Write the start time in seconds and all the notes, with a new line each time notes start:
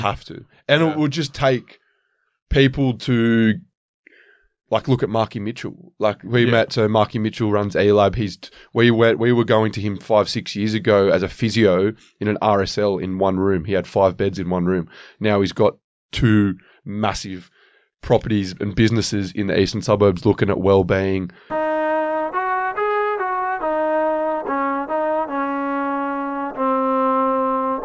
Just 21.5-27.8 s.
21.50 D#4
22.33 F#4
22.76 G#4
23.19 F#4
23.60 D#4
24.46 C#4
24.88 D#4
25.27 C#4
26.55 C4